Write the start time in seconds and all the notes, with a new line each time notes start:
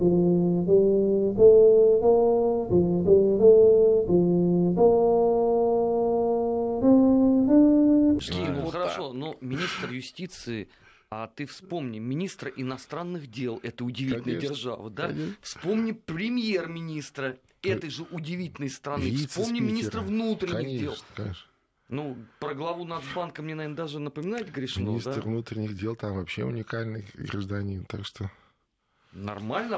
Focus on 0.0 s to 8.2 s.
0.00 F3
0.67 G3
1.37 A3
2.01 A#3
2.70 F3
3.06 G3
3.38 A3
4.08 F3
4.77 A#3
6.81 C4
7.47 D4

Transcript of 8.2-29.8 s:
знаю. ну хорошо, но министр юстиции, а ты вспомни, министр иностранных дел этой удивительной Конечно, державы, да? конечно. Вспомни премьер-министра этой же удивительной страны. Вспомни министра внутренних конечно, дел. Конечно. Ну, про главу Нацбанка мне, наверное, даже напоминать грешно, Министр да? внутренних дел там вообще уникальный гражданин, так что... Нормально,